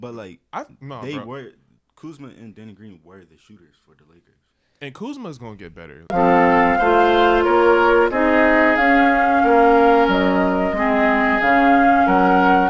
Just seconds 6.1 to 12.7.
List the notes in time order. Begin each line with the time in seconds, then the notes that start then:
6.10 F3 C4 A4 F5
6.78 A3 F4 C5
7.42 A#3 A#4 C#5
8.10 C4 D#4 G#4 D#5
8.76 C#4 F5
9.44 A#3 A#4
10.07 F#3 D#5
10.72 G#3 C4 G#4
11.41 C#3 C#4 F5
12.06 F#3 A#4 F#5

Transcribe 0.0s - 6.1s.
but like I no, they bro. were Kuzma and Danny Green were the shooters for the Lakers. and Kuzma's gonna get better.